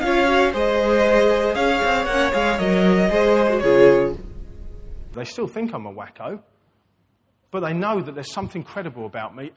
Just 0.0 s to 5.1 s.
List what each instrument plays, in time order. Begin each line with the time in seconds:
0.00 cello C#4, viola F4, violin C#5 F5
0.26 viola F#4
0.52 cello G#3, viola G#4, violin C5 D#5
1.54 cello C#4, violin C#5 F5
1.83 cello C4
2.04 cello A#3, violin F#5
2.12 viola C#4
2.32 cello G#3, viola G#4, violin F5
2.58 cello F#3, viola A#4, violin D#5
3.09 cello G#3, viola G#4, violin C5
3.49 viola F#4
3.59 cello C#3, viola F4, violin G#4 C#5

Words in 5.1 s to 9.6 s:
They still think I'm a wacko. But they know that there's something credible about me.